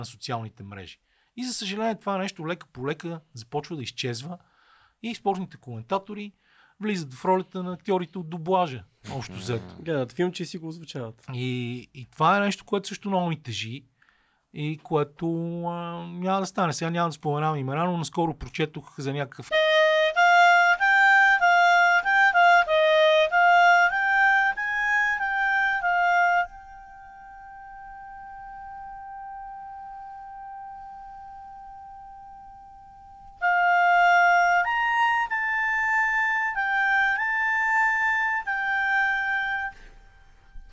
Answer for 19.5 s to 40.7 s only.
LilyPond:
\new Staff \with { instrumentName = "clarinet" } { \time 4/4 \tempo 4 = 95 dis''4 f''4 g''4 f''4 | g''8 f''8 dis''4 f''4 g''4 | gis''4 g''4 f''4 g''4~ | g''1~ |
g''1~ | g''2 f''2 | ais''4 a''2 g''4 | a''2 g''2 | }